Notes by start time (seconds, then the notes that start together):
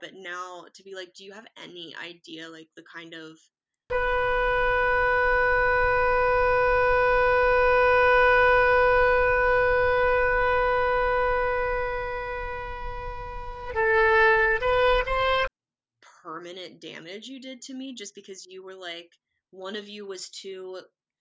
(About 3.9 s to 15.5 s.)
3.90 B4
13.74 A4
14.61 B4
15.06 C5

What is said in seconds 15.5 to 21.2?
permanent damage you did to me just because you were like one of you was too